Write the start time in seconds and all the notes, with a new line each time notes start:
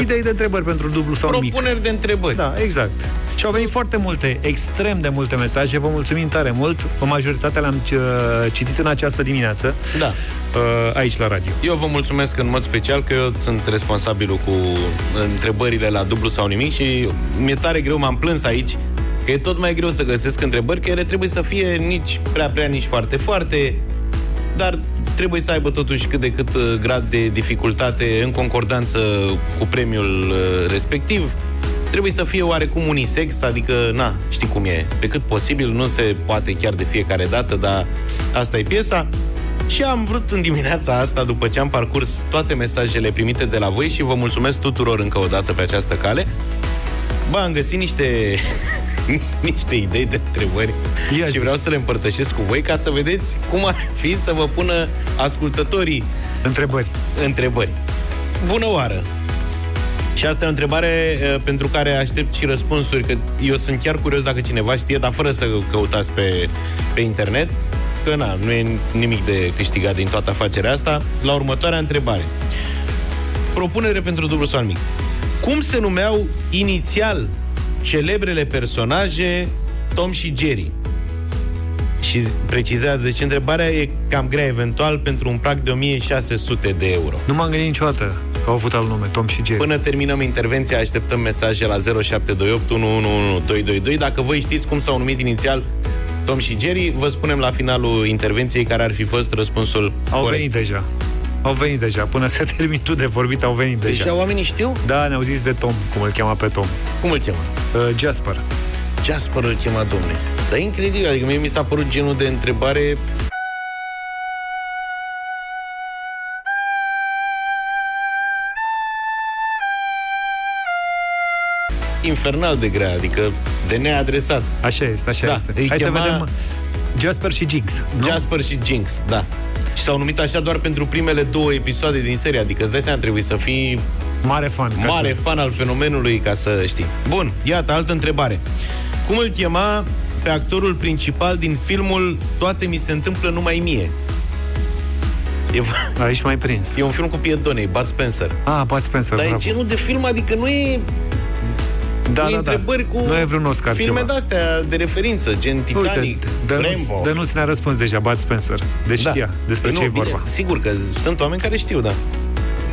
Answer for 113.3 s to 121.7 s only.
113.30 F#5
116.44 G5
118.55 A5
119.60 G5
120.65 F5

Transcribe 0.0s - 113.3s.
Idei de întrebări pentru dublu sau nimic. Propuneri de întrebări. Da, exact. Și au venit foarte multe, extrem de multe mesaje. Vă mulțumim tare mult. O majoritatea le-am uh, citit în această dimineață. Da. uh, Aici la radio. Eu vă mulțumesc în mod special că eu sunt responsabilul cu întrebările la dublu sau nimic și mi-e tare greu, m-am plâns aici că e tot mai greu să găsesc întrebări, că ele trebuie să fie nici prea prea, nici foarte foarte, dar trebuie să aibă totuși cât de cât uh, grad de dificultate în concordanță cu premiul uh, respectiv. Trebuie să fie oarecum unisex, adică, na, știi cum e, pe cât posibil, nu se poate chiar de fiecare dată, dar asta e piesa. Și am vrut în dimineața asta, după ce am parcurs toate mesajele primite de la voi și vă mulțumesc tuturor încă o dată pe această cale, Bă, am găsit niște, niște idei de întrebări Ia și zi. vreau să le împărtășesc cu voi ca să vedeți cum ar fi să vă pună ascultătorii Întrebări. întrebări. Bună oară! Și asta e o întrebare uh, pentru care aștept și răspunsuri, că eu sunt chiar curios dacă cineva știe, dar fără să căutați pe, pe internet, că na, nu e nimic de câștigat din toată afacerea asta. La următoarea întrebare. Propunere pentru dublu sau nimic. Cum se numeau inițial celebrele personaje Tom și Jerry? Și precizează, deci întrebarea e cam grea eventual pentru un prag de 1600 de euro. Nu m-am gândit niciodată că au avut al nume, Tom și Jerry. Până terminăm intervenția, așteptăm mesaje la 0728 111222. Dacă voi știți cum s-au numit inițial Tom și Jerry, vă spunem la finalul intervenției care ar fi fost răspunsul Au corect. venit deja. Au venit deja. Până să termin tu de vorbit, au venit deja. Deja oamenii știu? Da, ne-au zis de Tom, cum îl cheamă pe Tom. Cum îl cheamă? Uh, Jasper. Jasper îl chema domne. Dar e incredibil, adică mie mi s-a părut genul de întrebare